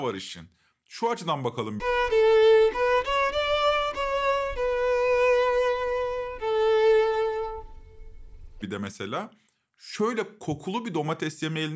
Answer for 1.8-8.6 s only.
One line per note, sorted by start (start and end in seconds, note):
1.80 2.10 B4
2.10 2.71 A4
2.73 3.04 B4
3.04 3.32 C#5
3.32 3.93 D5
3.94 4.56 C#5
4.56 6.39 B4
6.39 7.61 A4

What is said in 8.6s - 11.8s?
bir de mesela. Şöyle kokulu bir domates yemeyeli